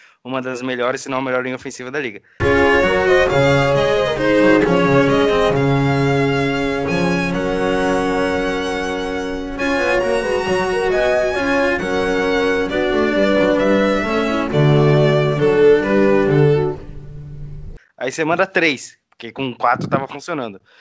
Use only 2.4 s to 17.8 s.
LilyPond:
<<
  \new Staff \with { instrumentName = "violin" } { \time 4/4 \tempo 4 = 134 cis''4. dis''8 f''4 dis''4 | c''4 cis''4 dis''4 f''4~ | f''2 gis''4 fis''4~ | fis''1 |
gis''4 ais''2 gis''4~ | gis''4 fis''2 d''4~ | d''4 e''2 d''4~ | d''4 a'4 b'4 a'4 | }
  \new Staff \with { instrumentName = "horn" } { \time 4/4 gis'4 ais'8 c''8 cis''4. c''16 ais'16 | gis'1~ | gis'2. ais'4~ | ais'1 |
cis''4. b'8 cis''8 ais'8 dis''4 | cis''4 ais'2 fis'4 | b'2 a'8 e'8 fis'4~ | fis'4 a'4 g'4. fis'8 | }
  \new Staff \with { instrumentName = "cello" } { \time 4/4 f'4 fis'4 gis'2 | dis'4 cis'4. c'8 cis'4~ | cis'1~ | cis'1 |
f'4 fis'2. | f'4 cis'2 d'4~ | d'2 cis'4 a4~ | a4 d'2. | }
  \new Staff \with { instrumentName = "double bass" } { \time 4/4 cis'4 fis4 cis4 gis4~ | gis8 fis8 f8 cis8 gis4 cis4~ | cis2 f4 fis4~ | fis1 |
cis'8 b8 ais8 gis8 fis4 b4 | cis'4 fis2 b8 a8 | g8 fis8 g4 a4 d4~ | d4 fis4 g4 d4 | }
>>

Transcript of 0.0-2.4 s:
uma das melhores, se não a melhor linha ofensiva da liga.